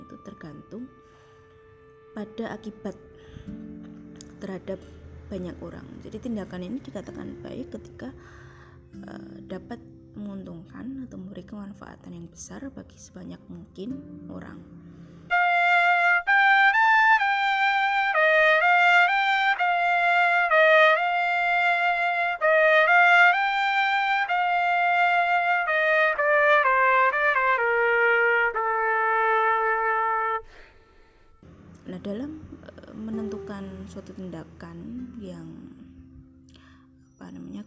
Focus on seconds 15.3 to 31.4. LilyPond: \new Staff \with { instrumentName = "trumpet" } { \time 4/4 \tempo 4 = 127 f''2 g''4 a''4 | g''2 dis''4 f''4 | g''4 f''2 dis''4 | f''2. dis''4 |
f''4 g''2 f''4~ | f''2 dis''4 d''4 | c''4 d''8 c''8 ais'2 | a'1 | }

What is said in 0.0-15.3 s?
itu tergantung pada akibat terhadap banyak orang. Jadi tindakan ini dikatakan baik ketika uh, dapat menguntungkan atau memberikan kemanfaatan yang besar bagi sebanyak mungkin orang.